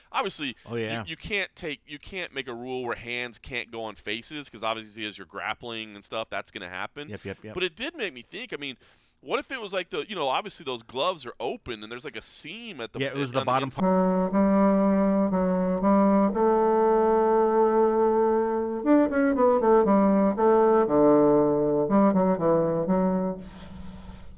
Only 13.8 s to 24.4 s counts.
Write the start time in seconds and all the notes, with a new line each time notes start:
13.80 F#3
14.31 G3
15.31 F#3
15.81 G3
16.33 A3
18.83 D4
19.09 C#4
19.35 B3
19.60 A3
19.84 G3
20.36 A3
20.87 D3
21.88 G3
22.13 F#3
22.37 E3
22.86 F#3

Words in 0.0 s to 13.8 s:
Obviously, Oh, yeah. you, you can't take, you can't make a rule where hands can't go on faces because obviously as you're grappling and stuff, that's going to happen. Yep, yep, yep. But it did make me think. I mean, what if it was like the, you know, obviously those gloves are open and there's like a seam at the Yeah, it was the bottom inside.